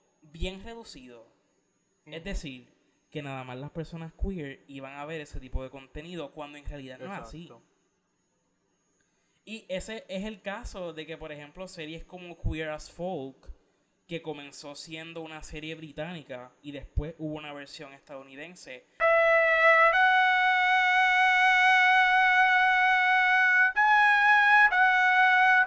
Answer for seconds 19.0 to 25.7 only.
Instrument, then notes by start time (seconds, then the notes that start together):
trumpet
19.00 E5
19.92 F#5
23.74 G#5
24.71 F#5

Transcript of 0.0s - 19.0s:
bien reducido. Es decir, que nada más las personas queer iban a ver ese tipo de contenido cuando en realidad no es así. Y ese es el caso de que, por ejemplo, series como Queer as Folk, que comenzó siendo una serie británica y después hubo una versión estadounidense.